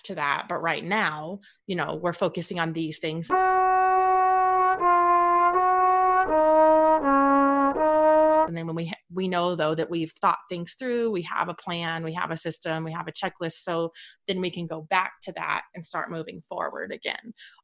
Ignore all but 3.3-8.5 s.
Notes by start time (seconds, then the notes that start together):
3.30 F#4
4.79 F4
5.53 F#4
6.28 D#4
7.01 C#4
7.75 D#4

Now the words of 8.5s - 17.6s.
And then when we, ha- we know though that we've thought things through, we have a plan, we have a system, we have a checklist. So then we can go back to that and start moving forward again.